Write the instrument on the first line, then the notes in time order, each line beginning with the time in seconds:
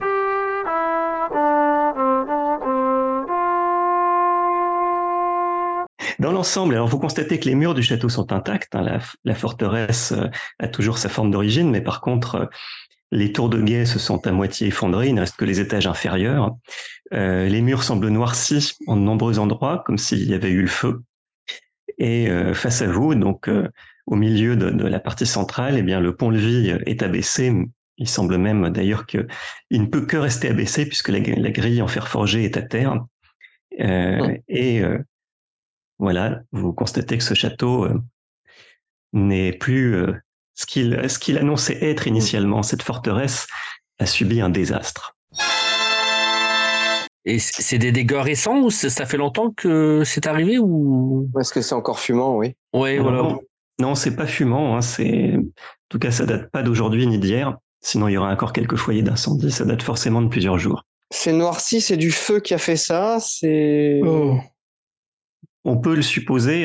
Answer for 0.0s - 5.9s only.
trombone
0.00 G4
0.65 E4
1.33 D4
1.94 C4
2.26 D4
2.63 C4
3.27 F4